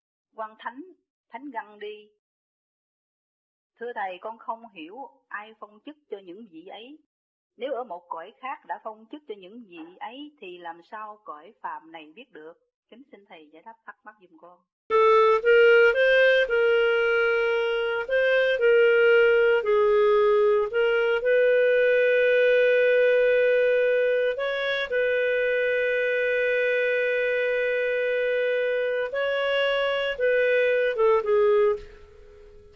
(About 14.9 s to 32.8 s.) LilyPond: \new Staff \with { instrumentName = "clarinet" } { \time 4/4 \tempo 4 = 114 a'4 ais'4 c''4 ais'4~ | ais'2 c''4 ais'4~ | ais'4 gis'2 ais'4 | b'1~ |
b'2 cis''4 b'4~ | b'1~ | b'2. cis''4~ | cis''4 b'4. a'8 gis'4 | }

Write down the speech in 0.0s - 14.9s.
Quan Thánh, Thánh Găng đi. Thưa Thầy, con không hiểu ai phong chức cho những vị ấy. Nếu ở một cõi khác đã phong chức cho những vị ấy thì làm sao cõi phàm này biết được? Kính xin Thầy giải đáp thắc mắc giùm con.